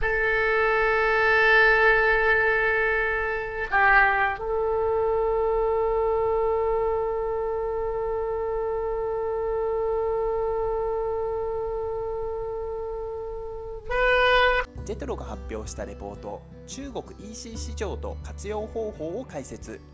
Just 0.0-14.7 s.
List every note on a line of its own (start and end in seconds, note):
0.01 3.67 A4
3.71 4.39 G4
4.39 13.89 A4
13.89 14.62 B4